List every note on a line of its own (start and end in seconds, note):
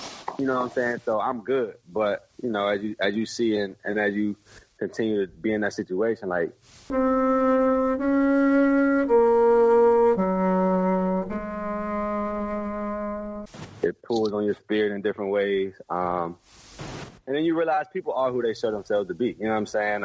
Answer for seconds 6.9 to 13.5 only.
6.90 7.98 C4
7.98 9.07 C#4
9.07 10.15 A#3
10.15 11.24 F#3
11.29 13.46 G#3